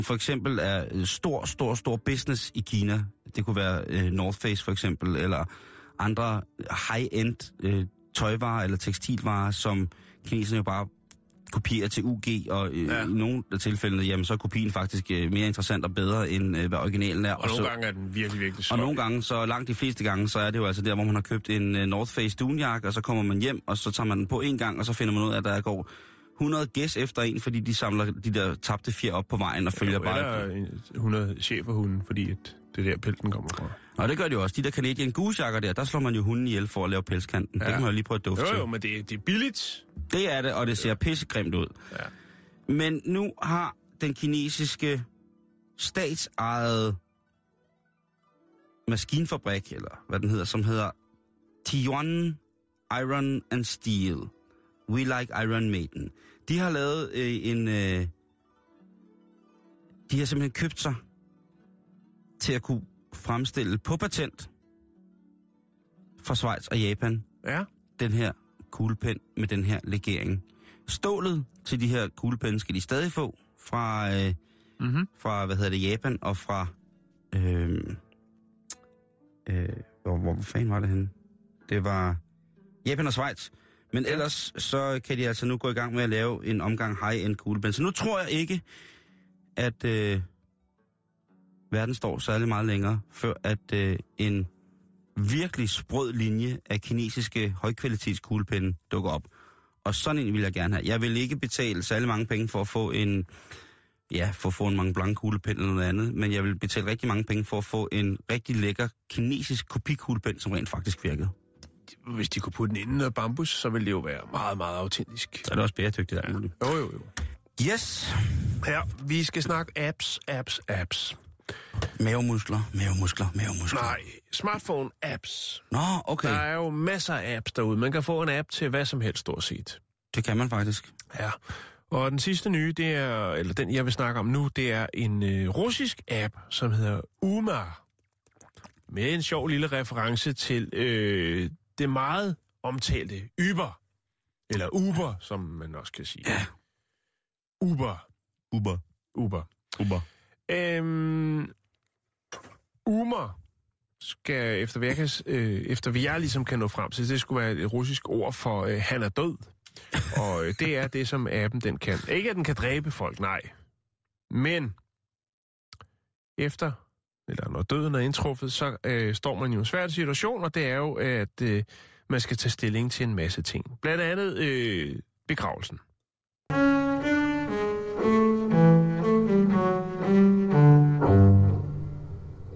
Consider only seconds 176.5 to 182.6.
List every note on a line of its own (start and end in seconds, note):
176.50 177.00 C#4
177.02 177.48 D4
177.48 177.98 G#3
178.02 178.52 A3
178.52 179.02 E3
179.02 179.26 A3
179.26 179.51 G3
179.52 180.02 F#3
180.05 180.52 G3
180.52 181.02 D3
181.05 181.55 G2